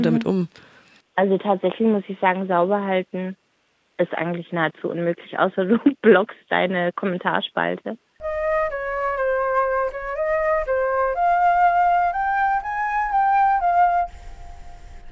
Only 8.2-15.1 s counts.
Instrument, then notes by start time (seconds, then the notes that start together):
flute
8.20 D#5
8.70 C#5
9.16 C5
9.92 C#5
10.15 D#5
10.66 C5
11.15 F5
12.12 G5
12.62 G#5
13.11 G5
13.60 F5